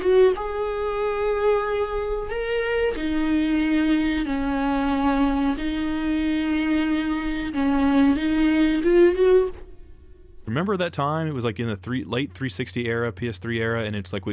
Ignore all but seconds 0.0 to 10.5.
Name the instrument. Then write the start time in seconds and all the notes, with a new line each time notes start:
viola
0.00 F#4
0.35 G#4
2.29 A#4
2.95 D#4
4.25 C#4
5.57 D#4
7.53 C#4
8.16 D#4
8.83 F4
9.15 F#4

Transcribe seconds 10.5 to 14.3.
Remember that time? It was like in the three late 360 era, PS3 era, and it's like we